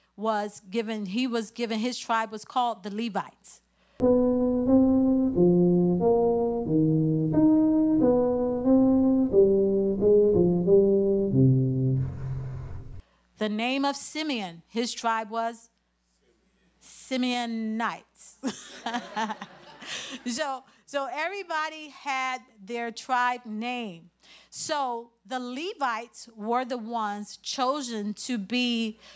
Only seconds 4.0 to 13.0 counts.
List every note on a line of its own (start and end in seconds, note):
4.00 4.66 B3
4.66 5.33 C4
5.35 6.00 F3
6.00 6.65 A#3
6.65 7.32 D#3
7.32 7.99 D#4
8.01 8.64 B3
8.64 9.31 C4
9.31 9.98 G3
10.00 10.33 G#3
10.34 10.65 F3
10.65 11.32 G3
11.32 11.98 C3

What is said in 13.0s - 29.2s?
The name of Simeon, his tribe was Simeonites. so, so everybody had their tribe name. So the Levites were the ones chosen to be